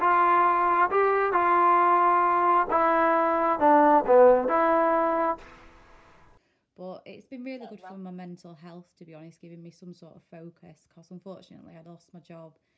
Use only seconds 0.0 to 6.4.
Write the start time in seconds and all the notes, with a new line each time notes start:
0.00 F4
0.90 G4
1.32 F4
2.70 E4
3.59 D4
4.06 B3
4.48 E4